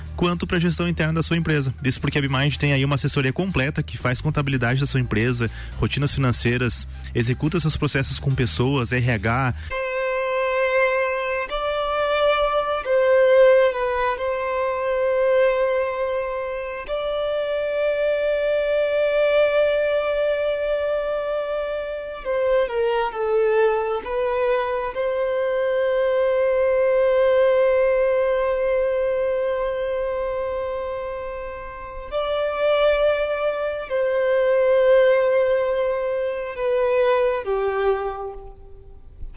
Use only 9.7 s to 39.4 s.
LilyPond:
\new Staff \with { instrumentName = "violin" } { \time 4/4 \tempo 4 = 67 c''2 d''4. c''8~ | c''8 b'8 c''2. | d''1~ | d''2 c''8 ais'8 a'4 |
b'4 c''2.~ | c''1~ | c''4 d''2 c''4~ | c''2 b'4 g'4 | }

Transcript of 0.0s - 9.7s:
quanto para a gestão interna da sua empresa. Isso porque a BMind tem aí uma assessoria completa que faz contabilidade da sua empresa, rotinas financeiras, executa seus processos com pessoas, RH,